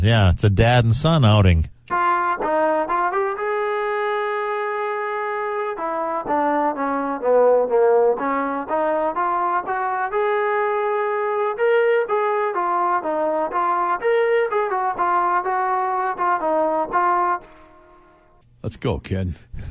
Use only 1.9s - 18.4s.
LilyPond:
\new Staff \with { instrumentName = "trombone" } { \time 4/4 \tempo 4 = 124 f'4 dis'4 f'8 g'8 gis'4~ | gis'1 | e'4 d'4 cis'4 b4 | ais4 cis'4 dis'4 f'4 |
fis'4 gis'2. | ais'4 gis'4 f'4 dis'4 | f'4 ais'4 gis'8 fis'8 f'4 | fis'4. f'8 dis'4 f'4 | }